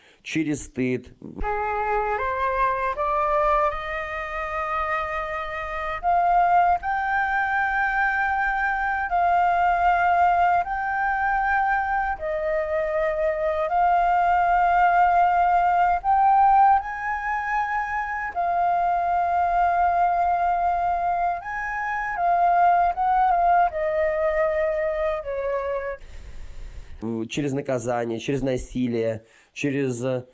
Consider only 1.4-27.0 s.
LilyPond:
\new Staff \with { instrumentName = "flute" } { \time 4/4 \tempo 4 = 78 gis'4 c''4 d''4 dis''4~ | dis''2 f''4 g''4~ | g''2 f''2 | g''2 dis''2 |
f''2. g''4 | gis''2 f''2~ | f''2 gis''4 f''4 | fis''8 f''8 dis''2 cis''4 | }